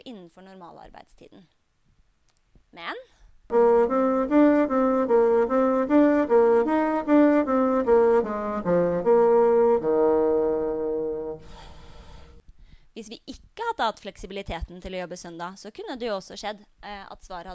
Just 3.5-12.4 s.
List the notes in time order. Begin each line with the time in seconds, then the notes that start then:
3.50 A#3
3.88 C4
4.29 D4
4.68 C4
5.07 A#3
5.47 C4
5.88 D4
6.28 A#3
6.64 D#4
7.06 D4
7.45 C4
7.85 A#3
8.23 G#3
8.64 F3
9.03 A#3
9.80 D#3